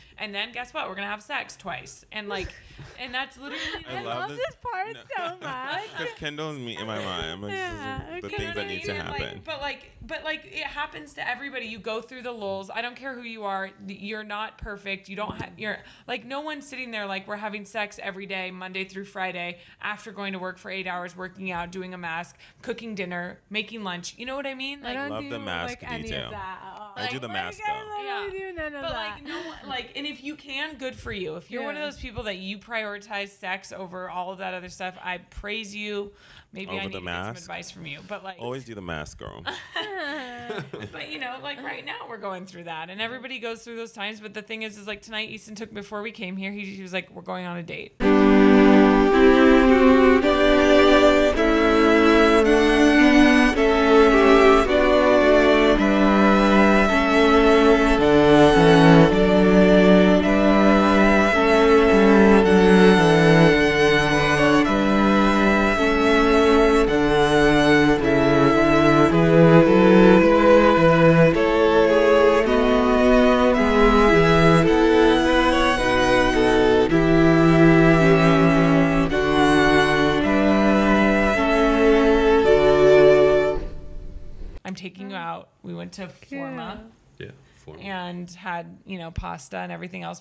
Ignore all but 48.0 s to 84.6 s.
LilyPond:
<<
  \new Staff \with { instrumentName = "violin" } { \time 4/4 \tempo 4 = 54 g'2 d''4 e''4 | fis''4 e''4 d''4 e''4~ | e''4 fis''4 d''4 e''4~ | e''4 fis''2 e''4~ |
e''4 fis''4 e''4 b'4~ | b'4 cis''4 dis''4 e''4 | fis''2 e''2 | fis''4 e''2 d''4 | }
  \new Staff \with { instrumentName = "violin" } { \time 4/4 d'4 e'8 fis'8 g'4 e'4 | d'4 a'8 g'8 fis'4 b'4 | a'2. b'4 | a'2~ a'8 b'16 cis''16 b'4 |
a'2. gis'8 a'8 | b'4 a'8 gis'8 fis'4 gis'4 | a'8 b'16 cis''16 b'8 a'8 g'2 | fis'4 b'4 a'2 | }
  \new Staff \with { instrumentName = "viola" } { \time 4/4 b4 c'4 d'4 a4~ | a8 b8 cis'4 d'2 | cis'4 d'8 cis'8 d'2 | cis'4 d'2. |
cis'4 d'4 e'2~ | e'2 b4. e'8~ | e'4 dis'4 e'4 cis'4 | d'2 cis'4 fis'4 | }
  \new Staff \with { instrumentName = "cello" } { \time 4/4 g4 c'4 b4 cis'4 | d'4 a4 b8 a8 g4 | a4 d8 e8 fis4 g4 | a8 g8 fis8 e8 d4 g4 |
a4 d4 cis8 d8 e8 fis8 | gis8 e8 a4. b8 gis8 e8 | b4 b,4 e2 | d4 g4 a4 d4 | }
>>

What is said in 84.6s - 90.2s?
I'm taking you mm. out." We went to Forma yeah, formal. and had you know pasta and everything else.